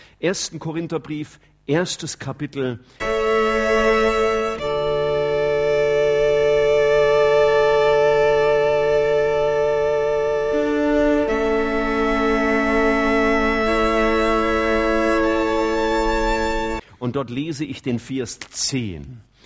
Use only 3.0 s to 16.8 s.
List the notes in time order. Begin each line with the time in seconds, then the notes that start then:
3.00 A3 A4 C#5 E5
4.58 D3 F#4 A4 D5
10.52 D4
11.26 A3 C#4 E5
13.66 E4 C#5
15.23 A5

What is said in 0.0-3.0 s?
Ersten Korintherbrief, erstes Kapitel